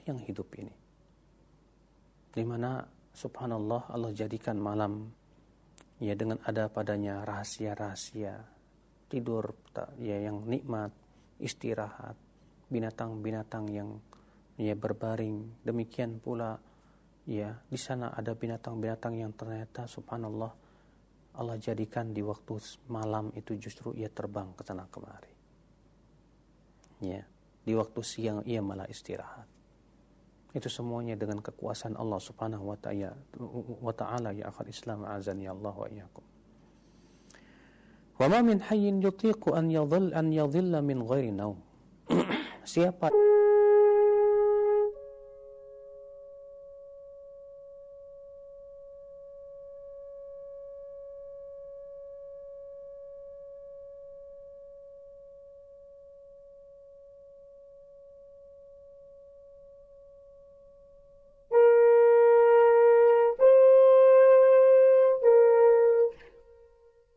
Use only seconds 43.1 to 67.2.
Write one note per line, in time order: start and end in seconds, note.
43.10 44.93 G#4
44.93 61.51 C#5
61.51 63.36 A#4
63.39 65.22 C5
65.22 66.15 A#4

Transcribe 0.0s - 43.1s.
yang hidup ini di mana subhanallah Allah jadikan malam ya dengan ada padanya rahasia-rahasia tidur ya yang nikmat istirahat, binatang-binatang yang ya berbaring. Demikian pula ya di sana ada binatang-binatang yang ternyata subhanallah Allah jadikan di waktu malam itu justru ia terbang ke sana kemari. Ya, di waktu siang ia malah istirahat. Itu semuanya dengan kekuasaan Allah Subhanahu wa ta'ala ya akhal Islam azan ya Allah wa iyyakum. Wa min hayyin yutiqu an yadhill an yadhilla min ghairi naum. Siapa